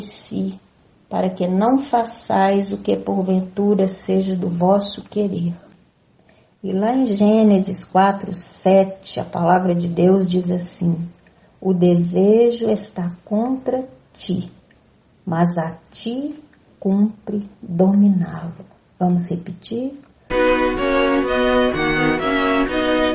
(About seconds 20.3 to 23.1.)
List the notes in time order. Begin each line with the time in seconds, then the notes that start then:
20.30 B3 D#4 F#4 B4
20.77 A#3 C#4 C#5
21.22 B3 D#5
21.73 D#3 A#3 F#5
21.95 B3
22.19 A#3 C#4 E5
22.67 B3 D#4 D#5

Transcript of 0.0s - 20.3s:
si, para que não façais o que porventura seja do vosso querer. E lá em Gênesis 4, 7, a palavra de Deus diz assim: O desejo está contra ti, mas a ti cumpre dominá-lo. Vamos repetir?